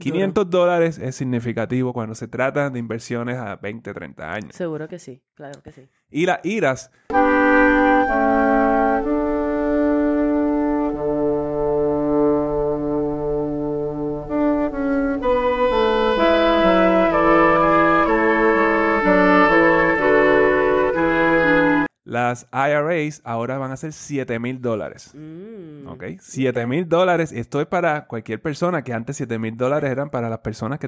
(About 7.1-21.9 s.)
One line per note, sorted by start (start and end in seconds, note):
7.10 8.05 B3
7.10 8.06 D4
7.10 8.07 G4
7.10 9.02 G5
8.06 8.99 A3
8.06 9.02 C#4
8.06 15.21 A4
8.99 16.14 D4
8.99 10.93 D4
8.99 16.17 F#5
10.93 14.26 D3
14.27 14.71 D4
14.71 15.18 C#4
15.21 15.68 B3
15.21 17.11 B4
15.70 16.15 A3
16.15 16.62 G#3
16.15 19.01 E4
16.15 17.12 E5
16.62 17.08 F#3
17.08 18.04 E3
17.08 17.58 A4
17.08 18.05 D5
17.61 18.07 G#4
18.05 18.53 A3
18.05 20.93 A4
18.05 19.00 C#5
18.54 19.01 G#3
19.01 19.46 F#3
19.01 19.48 D4
19.01 19.48 D5
19.46 19.94 E3
19.46 19.97 E4
19.46 19.96 C#5
19.95 20.90 D3
19.95 20.93 F#4
19.95 21.86 B4
20.93 21.86 E3
20.93 21.41 E4
20.93 21.86 G#4
21.42 21.86 D4